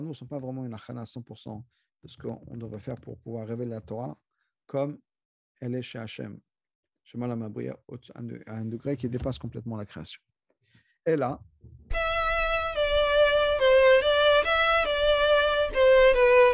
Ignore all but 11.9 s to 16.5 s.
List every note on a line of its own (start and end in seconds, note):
11.93 12.75 E5
12.75 13.59 D5
13.59 14.01 C5
14.01 14.44 D5
14.44 14.85 E5
14.85 15.69 D5
15.74 16.14 C5
16.14 16.53 B4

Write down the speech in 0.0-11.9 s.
nous ne sont pas vraiment une achana à 100% de ce qu'on devrait faire pour pouvoir révéler la Torah comme elle est chez Hachem, chez Malam à un degré qui dépasse complètement la création. Et là,